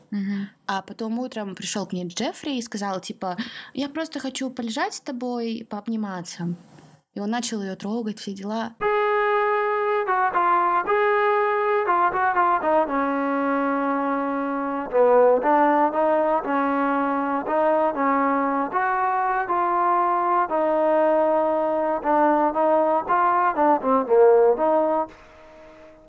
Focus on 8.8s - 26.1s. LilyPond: \new Staff \with { instrumentName = "trombone" } { \time 4/4 \tempo 4 = 118 gis'2~ gis'8 fis'8 f'4 | gis'2 f'8 fis'8 f'8 dis'8 | cis'1 | b4 d'4 dis'4 cis'4~ |
cis'4 dis'4 cis'4. fis'8~ | fis'4 f'2 dis'4~ | dis'2 d'4 dis'4 | f'4 d'8 c'8 ais4 dis'4 | }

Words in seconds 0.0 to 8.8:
Мгм. А потом утром пришел к ней Джеффри и сказал, типа, я просто хочу полежать с тобой, пообниматься. И он начал ее трогать, все дела.